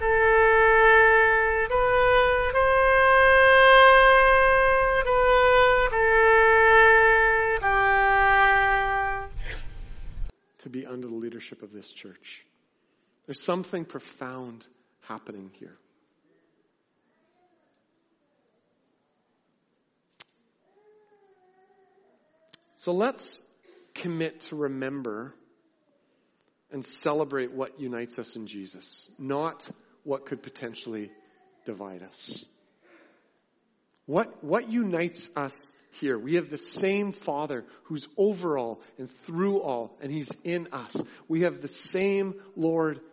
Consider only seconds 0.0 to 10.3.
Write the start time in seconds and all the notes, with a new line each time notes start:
0.00 A4
1.69 B4
2.53 C5
5.05 B4
5.91 A4
7.61 G4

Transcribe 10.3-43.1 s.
to be under the leadership of this church. There's something profound happening here. So let's commit to remember and celebrate what unites us in Jesus, not what could potentially divide us. What, what unites us here? We have the same Father who's over all and through all, and He's in us. We have the same Lord